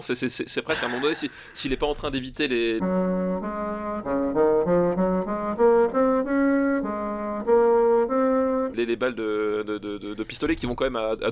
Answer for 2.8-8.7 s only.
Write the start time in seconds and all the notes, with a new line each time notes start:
2.80 F#3
3.41 G#3
4.03 C#3
4.33 D#3
4.65 F3
4.95 F#3
5.25 G#3
5.56 A#3
5.92 C4
6.24 C#4
6.82 G#3
7.45 A#3
8.07 C4